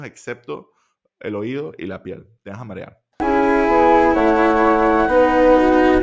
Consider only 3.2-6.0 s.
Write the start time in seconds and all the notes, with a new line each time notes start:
3.20 C#4 E4 G#4 G#5
3.67 B3
4.14 A3 C#5 F#5
5.06 B3 D#4 B4
5.56 F#4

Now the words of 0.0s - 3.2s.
excepto el oído y la piel. Te vas a marear.